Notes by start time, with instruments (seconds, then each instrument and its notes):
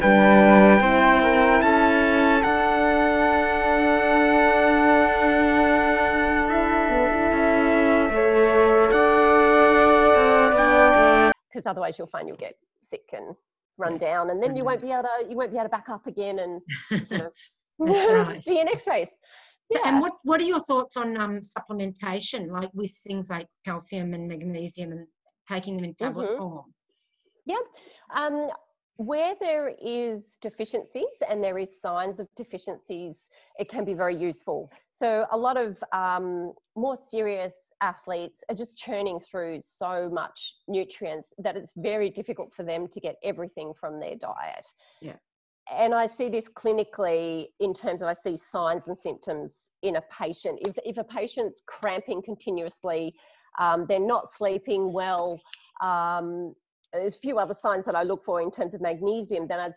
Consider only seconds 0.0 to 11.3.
0.00 cello G3, horn D4, flute B4, trumpet G5
0.80 cello C4, horn E4, flute C5
1.22 flute A#4
1.61 cello C#4, flute A4, trumpet A5
2.42 horn D4, cello D4, trumpet F#5
6.48 horn E4, trumpet E5
6.89 horn B3
7.10 horn E4
7.31 cello C#4
8.09 cello A3, horn A4, flute C#5
8.91 cello D4, flute D5, trumpet F#5
10.14 cello C4
10.52 cello B3, horn D4, trumpet G5
10.96 cello A3